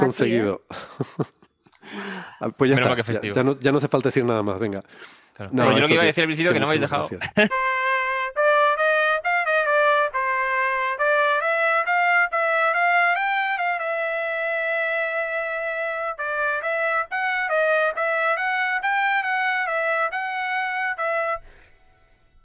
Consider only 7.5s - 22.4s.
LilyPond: \new Staff \with { instrumentName = "trumpet" } { \time 4/4 \tempo 4 = 138 c''2 d''4 dis''4 | f''8 dis''8 d''4 c''2 | d''4 e''4 f''4 e''4 | f''4 g''4 f''8 e''4.~ |
e''1 | d''4 e''4 fis''4 dis''4 | e''4 fis''4 g''4 fis''4 | e''4 fis''2 e''4 | }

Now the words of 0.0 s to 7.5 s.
conseguido. Ah, pues ya Menos está, ya- ya, no, ya no hace falta decir nada más, venga. No, yo lo que iba a decir al principio que no me habéis dejado.